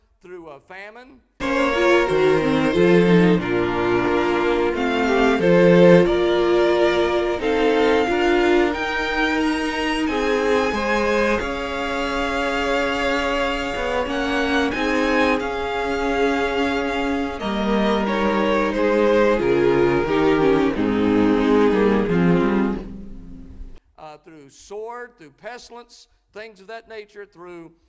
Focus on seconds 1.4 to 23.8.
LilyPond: <<
  \new Staff \with { instrumentName = "violin" } { \time 4/4 \tempo 4 = 90 cis''4 c''2 ais'4~ | ais'4 f''4 c''4 d''4~ | d''4 f''2 g''4 | ais''4 gis''2 f''4~ |
f''2. fis''4 | gis''4 f''2. | dis''4 cis''4 c''4 ais'4~ | ais'4 gis'2. | }
  \new Staff \with { instrumentName = "violin" } { \time 4/4 c''8 ais'4. a'4 f'4~ | f'4. g'8 a'4 ais'4~ | ais'4 a'4 ais'2~ | ais'4 gis'4 c''4 cis''4~ |
cis''1 | gis'1 | ais'2 gis'2 | g'4 dis'2 f'4 | }
  \new Staff \with { instrumentName = "viola" } { \time 4/4 cis'8 f'8 fis'8 c'8 f'8 dis'8 d'4~ | d'4 c'4 f'2~ | f'4 dis'4 f'4 dis'4~ | dis'2 gis'2~ |
gis'2. cis'4 | dis'4 cis'2. | ais4 dis'2 f'4 | dis'8 cis'8 c'4. ais8 c'4 | }
  \new Staff \with { instrumentName = "cello" } { \time 4/4 ais4 dis4 f4 ais,4 | ais4 a4 f4 ais4~ | ais4 c'4 d'4 dis'4~ | dis'4 c'4 gis4 cis'4~ |
cis'2~ cis'8 b8 ais4 | c'4 cis'2. | g2 gis4 cis4 | dis4 gis,4 gis8 g8 f8 g8 | }
>>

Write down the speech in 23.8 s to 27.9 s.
uh, through sword, through pestilence, things of that nature, through